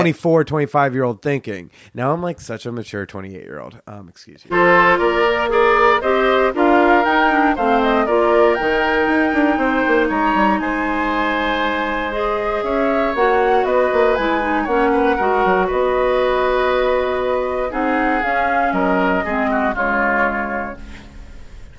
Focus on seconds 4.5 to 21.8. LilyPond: <<
  \new Staff \with { instrumentName = "flute" } { \time 4/4 \tempo 4 = 118 c''4 d''4 ais'4 dis''4 | f''4 g''4 f''8 dis''8 d''4 | g''2. ais''4 | gis''2. dis''4 |
e''4 fis''4 dis''4 gis''4 | fis''2 dis''2~ | dis''2 fis''4 f''4 | dis''2 cis''2 | }
  \new Staff \with { instrumentName = "oboe" } { \time 4/4 a'4 ais'4 d''4 c''4 | ais'2 c''4 ais'4~ | ais'2 c''4 cis''4 | c''1 |
cis''2 b'2 | cis''8 b'8 ais'4 b'2~ | b'2 gis'2 | ais'4 gis'8 fis'8 f'2 | }
  \new Staff \with { instrumentName = "clarinet" } { \time 4/4 f'4. ais'8 gis'4 g'4 | f'4 dis'8 d'8 c'4 f'4 | dis'1~ | dis'2. gis'4~ |
gis'4 fis'2 e'8 dis'8 | cis'4 fis'2.~ | fis'2 dis'4 cis'4~ | cis'4 c'4 gis2 | }
  \new Staff \with { instrumentName = "bassoon" } { \time 4/4 f4 ais2 c'4 | d'4 dis'4 a4 ais4 | dis4 dis'8 d'8 c'8 ais8 gis8 g8 | gis1 |
cis'4 ais4 b8 ais8 gis4 | ais4 gis8 fis8 b2~ | b2 c'4 cis'4 | fis4 gis4 cis2 | }
>>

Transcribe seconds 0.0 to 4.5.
24, 25 year old thinking. Now I'm like such a mature 28 year old. Um, excuse you.